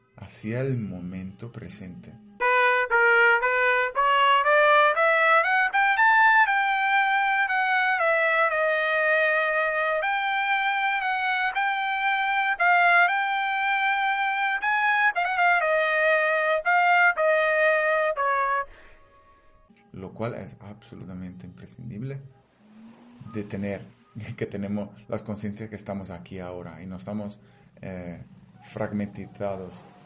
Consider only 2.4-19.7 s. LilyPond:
\new Staff \with { instrumentName = "trumpet" } { \time 4/4 \tempo 4 = 118 b'4 ais'4 b'4 cis''4 | d''4 e''4 fis''8 g''8 a''4 | g''2 fis''4 e''4 | dis''2. g''4~ |
g''4 fis''4 g''2 | f''4 g''2. | gis''4 f''16 fis''16 f''8 dis''2 | f''4 dis''2 cis''4 | }